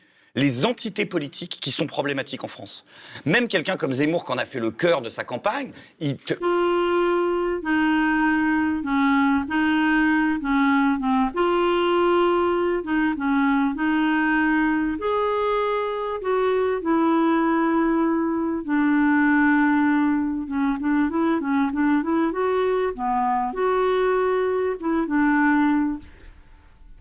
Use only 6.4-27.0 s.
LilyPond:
\new Staff \with { instrumentName = "clarinet" } { \time 4/4 \tempo 4 = 98 f'2 dis'2 | cis'4 dis'4. cis'4 c'8 | f'2~ f'8 dis'8 cis'4 | dis'2 gis'2 |
fis'4 e'2. | d'2. cis'8 d'8 | e'8 cis'8 d'8 e'8 fis'4 b4 | fis'2 e'8 d'4. | }